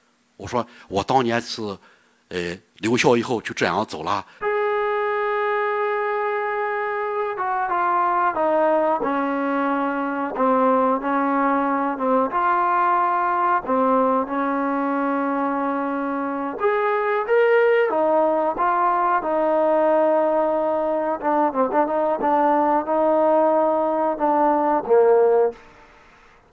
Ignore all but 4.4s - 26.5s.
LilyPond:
\new Staff \with { instrumentName = "trombone" } { \time 4/4 \tempo 4 = 91 gis'1~ | gis'8 fis'8 f'4 dis'4 cis'4~ | cis'4 c'4 cis'4. c'8 | f'2 c'4 cis'4~ |
cis'2~ cis'8 gis'4 ais'8~ | ais'8 dis'4 f'4 dis'4.~ | dis'4. d'8 c'16 d'16 dis'8 d'4 | dis'2 d'4 ais4 | }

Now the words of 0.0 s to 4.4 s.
我说我当年是，呃，留校以后就这样走了，